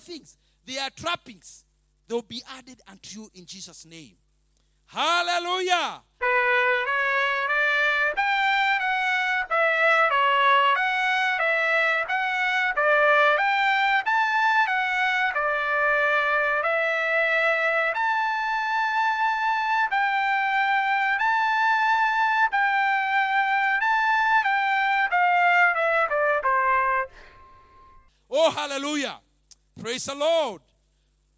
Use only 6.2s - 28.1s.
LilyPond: \new Staff \with { instrumentName = "trumpet" } { \time 4/4 \tempo 4 = 92 b'4 cis''4 d''4 g''4 | fis''4 e''4 cis''4 fis''4 | e''4 fis''4 d''4 g''4 | a''4 fis''4 d''2 |
e''2 a''2~ | a''4 g''2 a''4~ | a''4 g''2 a''4 | g''4 f''4 e''8 d''8 c''4 | }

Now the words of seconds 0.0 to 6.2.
things. They are trappings. They will be added unto you in Jesus' name. Hallelujah.